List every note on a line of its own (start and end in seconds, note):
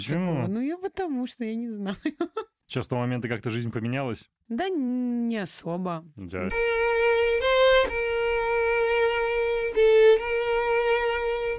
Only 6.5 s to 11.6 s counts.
6.50 7.40 A#4
7.40 7.86 C5
7.88 9.73 A#4
9.75 10.19 A4
10.19 11.57 A#4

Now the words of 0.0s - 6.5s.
Почему? Такого. Ну, я потому что я не знаю. Сейчас с того момента как-то жизнь поменялась? Да не особо. Да.